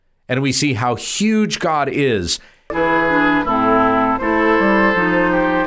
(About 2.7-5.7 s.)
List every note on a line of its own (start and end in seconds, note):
2.70 3.43 E3
2.70 3.07 E4
2.70 3.44 G#4
2.70 3.47 B4
3.09 3.46 D4
3.43 4.17 A2
3.43 4.20 C4
3.43 4.18 E4
3.43 4.18 A4
4.18 4.57 A3
4.18 4.94 E4
4.18 5.31 A4
4.18 5.66 C5
4.59 4.94 G3
4.94 5.66 F3
4.94 5.66 D#4
5.31 5.66 G4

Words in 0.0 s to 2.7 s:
and we see how huge God is,